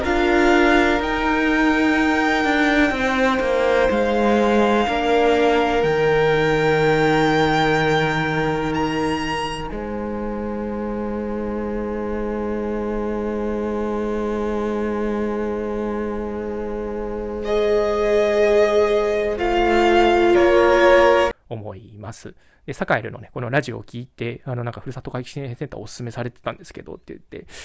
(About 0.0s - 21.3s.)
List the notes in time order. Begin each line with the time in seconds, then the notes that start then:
0.00 D4 F4 A#4 F5
0.99 D#4 G5
2.44 D4
2.91 C4 C5
3.40 A#3
3.90 G#3 F5
4.87 A#3 D4 A#4
5.82 D#3 D#4 G5
8.74 A#5
9.67 G#3 C5 G#5
17.44 G#4 D#5
19.37 A3 F4 F5
20.34 A#3 A#4 C#5